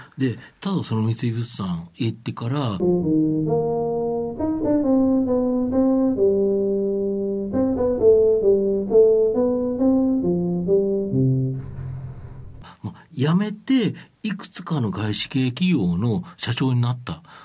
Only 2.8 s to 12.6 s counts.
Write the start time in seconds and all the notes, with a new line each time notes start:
2.80 F3
3.02 D#3
3.46 A#3
4.39 D#4
4.64 D4
4.83 C4
5.26 B3
5.71 C4
6.16 G3
7.53 C4
7.76 B3
7.99 A3
8.41 G3
8.90 A3
9.34 B3
9.78 C4
10.23 F3
10.66 G3
11.11 C3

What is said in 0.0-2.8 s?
で、ただその三井物産行ってから、